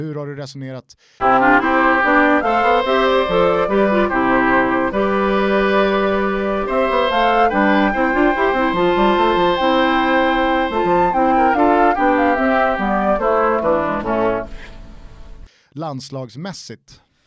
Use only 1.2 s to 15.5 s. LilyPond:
<<
  \new Staff \with { instrumentName = "flute" } { \time 4/4 \tempo 4 = 145 g'4 c''4 d''4 f''4 | e''8 d''2~ d''8 c''4~ | c''4 d''2.~ | d''4~ d''16 e''4 f''4 g''8.~ |
g''2~ g''16 a''4.~ a''16~ | a''16 g''2~ g''8. a''4 | g''4 f''4 g''8 f''8 e''4 | d''4 c''4 b'4 a'4 | }
  \new Staff \with { instrumentName = "oboe" } { \time 4/4 e'8 f'8 g'2 c''4~ | c''2 b'4 g'4~ | g'4 b'2.~ | b'4~ b'16 c''2 b'8.~ |
b'16 c''2.~ c''8.~ | c''1~ | c''8 ais'8 a'4 g'2~ | g'4 e'4 d'4 cis'4 | }
  \new Staff \with { instrumentName = "clarinet" } { \time 4/4 c'8 d'8 e'4 d'4 a'4 | g'4 a'4 g'8 f'8 e'4~ | e'4 g'2.~ | g'2~ g'16 a'4 d'8.~ |
d'16 e'8 f'8 g'8 e'8 f'4.~ f'16~ | f'16 e'2~ e'8. f'4 | e'4 f'4 d'4 c'4 | b4 a4. gis8 a4 | }
  \new Staff \with { instrumentName = "bassoon" } { \time 4/4 c4 c'4 b4 a8 b8 | c'4 f4 g4 c4~ | c4 g2.~ | g4~ g16 c'8 b8 a4 g8.~ |
g16 c'8 d'8 e'8 c'8 f8 g8 a8 f16~ | f16 c'2~ c'8. a16 f8. | c'4 d'4 b4 c'4 | g4 a4 e4 a,4 | }
>>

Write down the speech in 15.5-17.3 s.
landslagsmässigt?